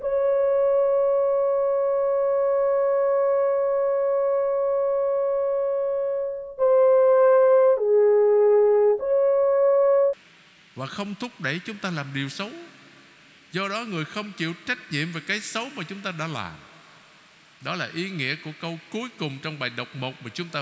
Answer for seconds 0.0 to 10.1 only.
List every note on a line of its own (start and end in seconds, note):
0.00 6.58 C#5
6.58 7.77 C5
7.77 8.97 G#4
8.99 10.13 C#5